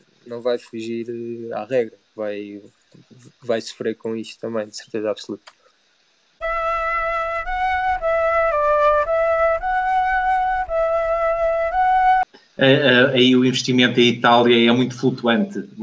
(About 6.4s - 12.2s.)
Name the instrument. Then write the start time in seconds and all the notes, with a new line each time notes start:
flute
6.40 E5
7.45 F#5
8.00 E5
8.51 D5
9.05 E5
9.60 F#5
10.67 E5
11.71 F#5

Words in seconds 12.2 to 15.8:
Aí o investimento em Itália é muito flutuante,